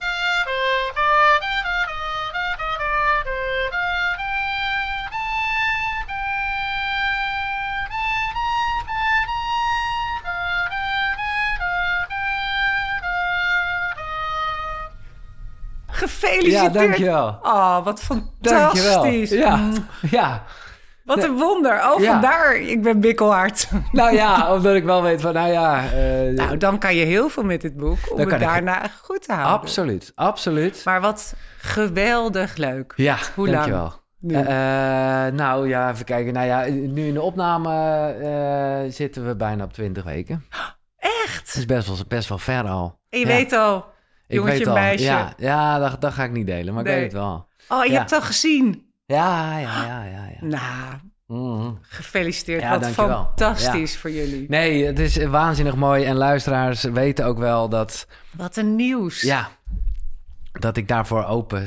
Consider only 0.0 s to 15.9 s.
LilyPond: \new Staff \with { instrumentName = "oboe" } { \time 4/4 \tempo 4 = 129 f''4 c''4 d''4 g''8 f''8 | dis''4 f''8 dis''8 d''4 c''4 | f''4 g''2 a''4~ | a''4 g''2.~ |
g''4 a''4 ais''4 a''4 | ais''2 f''4 g''4 | gis''4 f''4 g''2 | f''2 dis''2 | }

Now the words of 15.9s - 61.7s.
gefeliciteerd. dankjewel. Oh, wat Dankjewel. fantastisch. Ja, Mm, ja. Wat een wonder. Oh, Ja. vandaar. Ik ben bikkelhard. Nou ja, omdat ik wel weet van, nou ja. eh, Nou, dan kan je heel veel met dit boek om Dan het ik- daarna goed te houden. absoluut, absoluut. Maar wat geweldig leuk. Ja, Hoe lang? dankjewel. Nu. Eh, nou ja, even kijken. Nou ja, nu in de opname eh, zitten we bijna op 20 weken. Echt? Dat is best wel, best wel ver al. En je Ja. weet al, Ik jongetje, weet al. meisje. Ja, ja dat, dat ga ik niet delen, maar ik weet het wel. Oh, je Ja. hebt het al gezien. Ja, ja, ja, ja. ja. Nou, Mhm. gefeliciteerd. Ja, wat dankjewel. fantastisch voor jullie. Nee, het is waanzinnig mooi. En luisteraars weten ook wel dat, Wat een nieuws. ja, dat ik daarvoor open